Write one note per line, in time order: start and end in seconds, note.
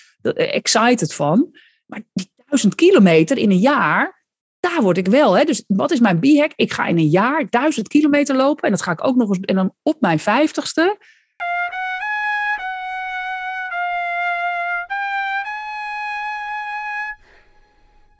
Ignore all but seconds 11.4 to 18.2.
11.40 11.69 F5
11.71 12.00 F#5
12.00 12.58 G#5
12.58 13.71 F#5
13.71 14.86 F5
14.89 15.44 G5
15.44 17.17 G#5